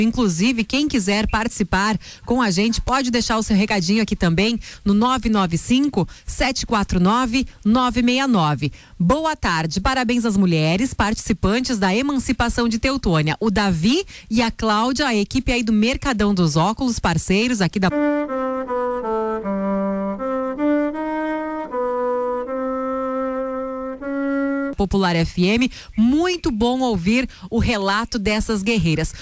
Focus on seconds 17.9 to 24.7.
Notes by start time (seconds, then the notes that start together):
17.90 D4
18.27 C4
18.66 B3
19.02 A3
19.42 G3
20.17 C4
20.56 D4
20.92 D#4
21.70 B3
22.45 C4
24.00 C#4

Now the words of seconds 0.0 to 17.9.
Inclusive, quem quiser participar com a gente, pode deixar o seu recadinho aqui também no 995 749 969. Boa tarde, parabéns às mulheres participantes da emancipação de Teutônia. O Davi e a Cláudia, a equipe aí do Mercadão dos Óculos, parceiros aqui da